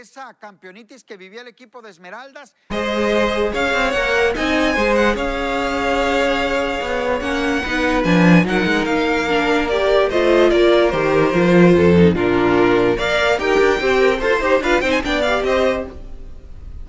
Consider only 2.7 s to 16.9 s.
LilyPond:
<<
  \new Staff \with { instrumentName = "violin" } { \time 4/4 \tempo 4 = 146 dis''2 f''4 fis''4 | gis''4. fis''8 f''2~ | f''2. fis''4~ | fis''4 gis''4 fis''4 f''4~ |
f''4 d''4 dis''4 d''4 | c''2. ais'4~ | ais'4 f''4 g''2 | c''4 f''8 g''16 gis''16 g''8 f''8 dis''4 | }
  \new Staff \with { instrumentName = "violin" } { \time 4/4 c''2 cis''2 | dis''4 c''4 cis''2~ | cis''1 | b'2 ais'2~ |
ais'2 c''4 ais'4~ | ais'2 a'4 f'4~ | f'4 d''4 ais'4 g'4 | c''4 b'8 c''8 d''4 c''4 | }
  \new Staff \with { instrumentName = "viola" } { \time 4/4 gis'2. ais'4 | dis'4 gis'2.~ | gis'2. cis'4 | dis'4 d'4 dis'2 |
d'4 g'4 f'2 | g'4 f'4. dis'8 d'4~ | d'4 ais'4 g'4 c''8 ais'8 | a'8 g'8 f'8 dis'8 d'8 g'4. | }
  \new Staff \with { instrumentName = "cello" } { \time 4/4 gis2 cis'8 c'8 ais4 | c'4 gis4 cis'2~ | cis'2 b4 ais4 | b4 f4 fis8 gis8 ais4~ |
ais2 a4 ais4 | dis4 f4 f,4 ais,4~ | ais,4 ais4 dis'8 d'8 c'4 | f'8 dis'8 d'8 c'8 b4 c'4 | }
>>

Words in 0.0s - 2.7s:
esa campeonitis que vivía el equipo de Esmeraldas.